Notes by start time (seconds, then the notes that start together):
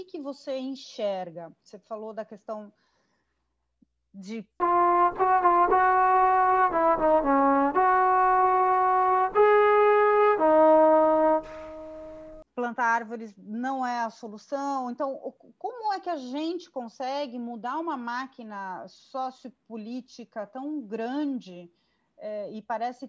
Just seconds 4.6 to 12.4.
4.60 F4
5.19 F#4
5.42 F4
5.70 F#4
6.71 E4
6.98 D#4
7.23 C#4
7.74 F#4
9.34 G#4
10.38 D#4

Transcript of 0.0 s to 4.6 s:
que você enxerga? Você falou da questão de